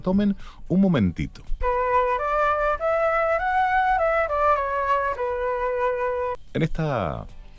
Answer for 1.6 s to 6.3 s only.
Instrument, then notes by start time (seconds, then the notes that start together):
flute
1.61 B4
2.18 D5
2.79 E5
3.38 F#5
3.98 E5
4.28 D5
4.55 C#5
5.16 B4